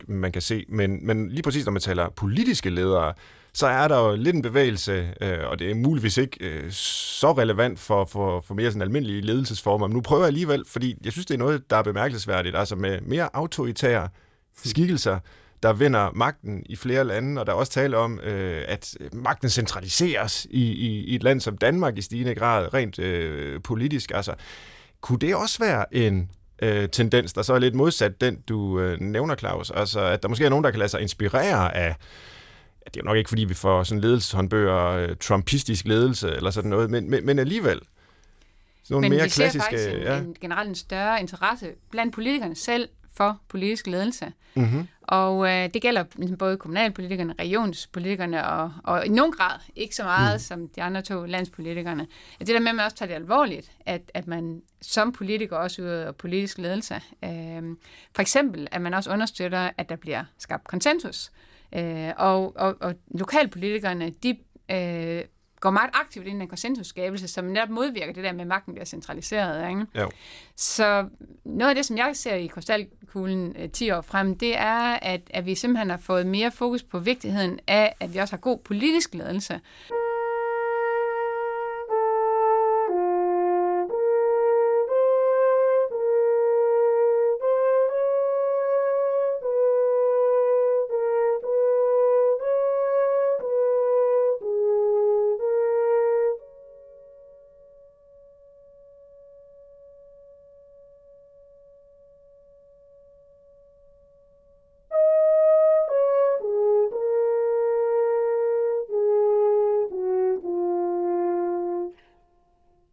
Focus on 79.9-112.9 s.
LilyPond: \new Staff \with { instrumentName = "horn" } { \time 4/4 \tempo 4 = 60 ais'2 a'4 f'4 | ais'4 c''4 ais'4. c''8 | cis''4. b'4. ais'8 b'8~ | b'8 cis''4 b'4 gis'4 ais'8~ |
ais'8 cis''2.~ cis''8~ | cis''1~ | cis''4 dis''4 cis''8 gis'8 ais'4~ | ais'4 gis'4 fis'8 f'4. | }